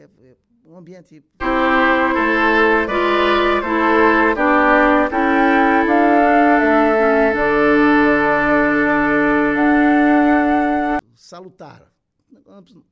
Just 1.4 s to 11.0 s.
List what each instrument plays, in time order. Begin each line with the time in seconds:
1.40 bassoon C4, clarinet E4, oboe G4, flute C5
2.14 bassoon A3, oboe A4
2.87 bassoon G#3, clarinet F4, oboe B4, flute D5
3.61 bassoon A3, clarinet E4, oboe A4, flute C5
4.35 bassoon B3, clarinet D4, oboe G4, flute D5
5.10 bassoon C#4, clarinet E4, oboe A4, flute G5
5.86 bassoon D4, flute F5
6.21 clarinet D4
6.59 bassoon A3, flute E5
6.97 clarinet C#4
7.31 bassoon D3, clarinet D4, flute D5
9.54 bassoon D4, flute F#5